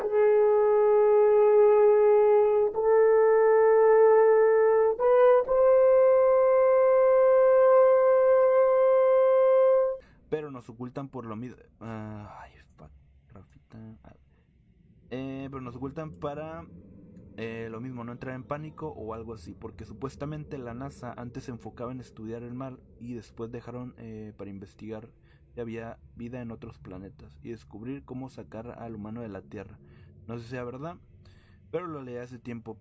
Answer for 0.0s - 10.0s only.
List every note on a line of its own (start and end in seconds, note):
0.00 2.73 G#4
2.74 4.98 A4
4.98 5.44 B4
5.47 10.00 C5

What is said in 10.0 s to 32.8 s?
pero nos ocultan por lo mismo. ay, fuck, Rafita. Eh, pero nos ocultan para eh, lo mismo, no entrar en pánico o algo así, porque supuestamente la NASA antes se enfocaba en estudiar el mar y después dejaron para investigar si había vida en otros planetas y descubrir cómo sacar al humano de la Tierra. No sé si sea verdad, pero lo leí hace tiempo.